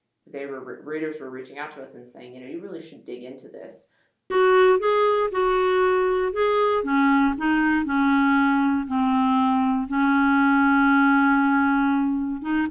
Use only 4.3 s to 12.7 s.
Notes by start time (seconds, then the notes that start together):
4.30 F#4
4.79 G#4
5.31 F#4
6.32 G#4
6.83 C#4
7.37 D#4
7.85 C#4
8.87 C4
9.87 C#4
12.41 D#4